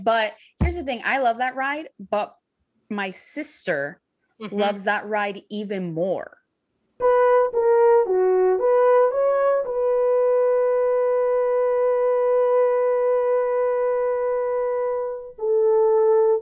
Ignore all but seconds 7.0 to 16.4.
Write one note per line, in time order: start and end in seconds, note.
7.00 7.52 B4
7.53 8.06 A#4
8.06 8.59 F#4
8.59 9.11 B4
9.11 9.64 C#5
9.65 15.36 B4
15.38 16.42 A4